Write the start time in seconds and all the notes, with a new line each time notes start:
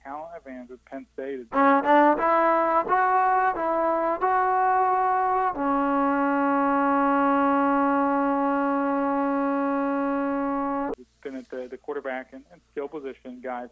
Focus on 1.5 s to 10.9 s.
1.53 C#4
1.83 D4
2.18 E4
2.88 F#4
3.55 E4
4.20 F#4
5.54 C#4